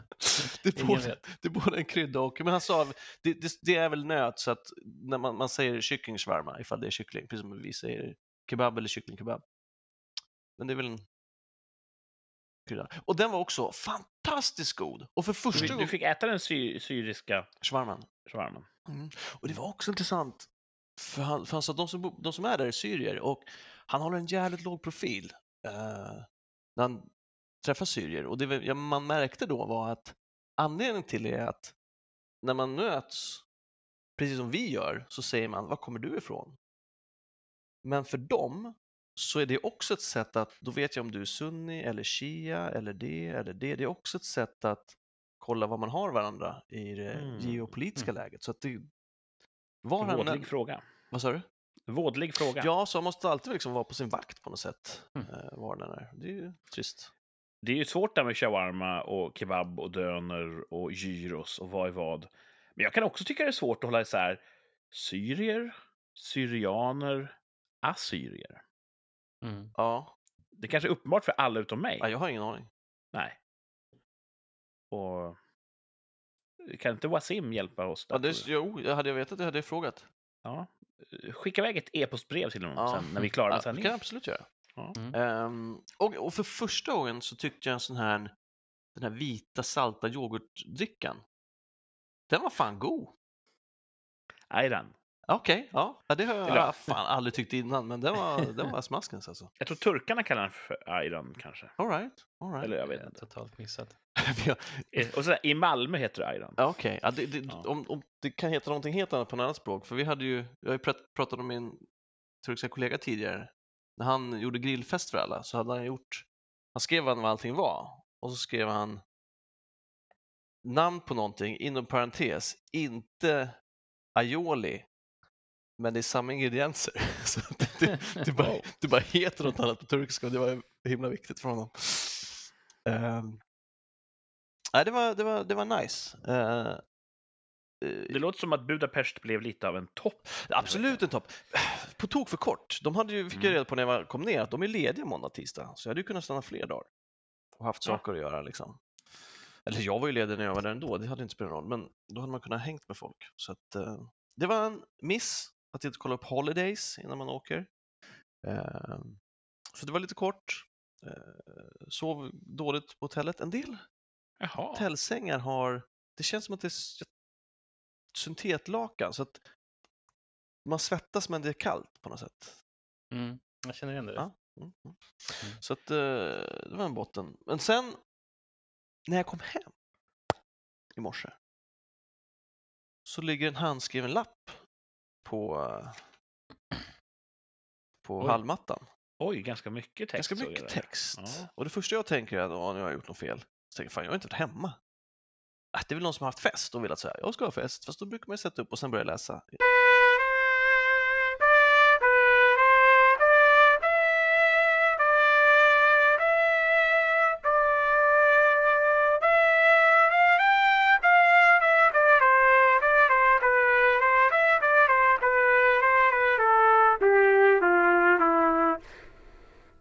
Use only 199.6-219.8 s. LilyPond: \new Staff \with { instrumentName = "trumpet" } { \time 4/4 \tempo 4 = 100 b'4 c''2 d''4 | b'4 c''4 d''4 e''4~ | e''4 d''2 e''4~ | e''4 d''2. |
e''4. f''8 g''4 f''4 | e''8 d''8 c''4 d''8 c''8 b'4 | c''8 e''8 d''8 c''8 b'4 c''8 b'8 | a'4 g'4 f'4 e'4 | }